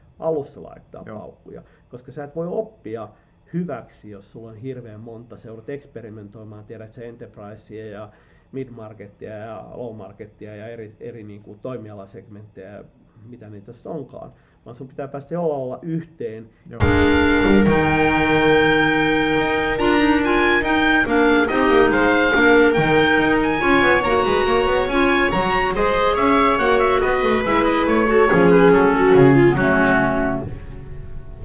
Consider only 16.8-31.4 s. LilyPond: <<
  \new Staff \with { instrumentName = "oboe" } { \time 4/4 \tempo 4 = 141 f''2 g''2~ | g''2. ais''4 | gis''4 g''4 f''4 dis''4 | f''2 g''4. gis''8~ |
gis''4 ais''2 gis''4 | ais''4 dis''4 e''4 fis''8 e''8 | dis''4 e''8 dis''8 cis''4. b'8 | a'4 gis'4 fis'2 | }
  \new Staff \with { instrumentName = "viola" } { \time 4/4 ais'1~ | ais'1~ | ais'2~ ais'8 gis'8 g'4 | c''4 ais'2. |
cis''4. b'8 cis''2~ | cis''4 c''4 cis''2 | b'2~ b'8 a'8 gis'4~ | gis'8 fis'4 f'8 cis'2 | }
  \new Staff \with { instrumentName = "clarinet" } { \time 4/4 d'2 dis'2~ | dis'2. f'8 dis'8 | f'4 dis'4 d'4 dis'4~ | dis'4 d'4 dis'2 |
f'4 fis'2 f'4 | fis'4 gis'2 fis'4~ | fis'4 e'4. fis'8 cis'4~ | cis'4.~ cis'16 b16 a2 | }
  \new Staff \with { instrumentName = "double bass" } { \time 4/4 gis4. g8 dis2~ | dis2 dis'4 d'4~ | d'4 dis'4 ais4 c'8 ais8 | gis4 ais4 dis4 dis'4 |
cis'8 b8 ais8 gis8 ais8 b8 cis'4 | fis4 gis4 cis'4 ais4 | b8 a8 gis4 a4 f4 | fis4 cis4 fis2 | }
>>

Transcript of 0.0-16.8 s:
alussa laittaa Joo. paukkuja. Koska sä et voi oppia hyväksi, jos sulla on hirveän monta, joudut eksperimentoimaan, tiedät sä enterprisea ja mid-markettia ja low-markettia ja eri, eri niin kuin toimialasegmenttejä, mitä niitä onkaan vaan sun pitää päästä jollain yhteen, Joo.